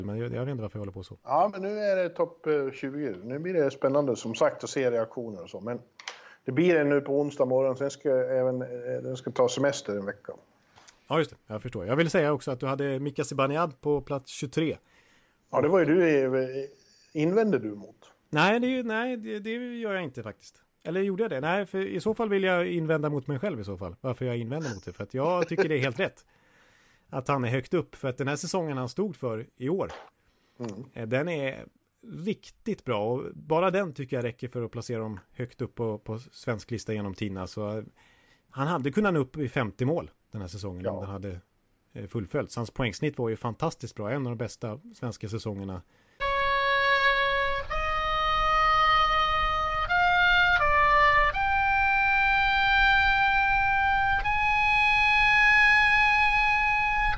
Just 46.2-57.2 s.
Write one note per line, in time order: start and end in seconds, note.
46.20 47.62 C#5
47.70 49.88 D#5
49.88 50.59 F5
50.59 51.32 D5
51.33 54.24 G5
54.24 57.16 G#5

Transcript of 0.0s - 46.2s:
Men jag, jag vet inte varför jag håller på så. Ja, men nu är det topp 20. Eh, nu blir det spännande som sagt att se reaktioner och så. Men det blir det nu på onsdag morgon. Sen ska även, eh, den ska ta semester en vecka. Ja, just det. Jag förstår. Jag vill säga också att du hade Mika Zibanejad på plats 23. Ja, det var ju du invände du mot. Nej, det, nej det, det, gör jag inte faktiskt. Eller gjorde jag det? Nej, för i så fall vill jag invända mot mig själv i så fall. Varför jag invänder mot det. För att jag tycker det är helt rätt. Att han är högt upp. För att den här säsongen han stod för i år. Mm. Eh, den är riktigt bra och bara den tycker jag räcker för att placera dem högt upp på, på svensk lista genom tiderna. Så eh, han hade kunnat nå upp i 50 mål den här säsongen ja. om den hade eh, fullföljts. Hans poängsnitt var ju fantastiskt bra, en av de bästa svenska säsongerna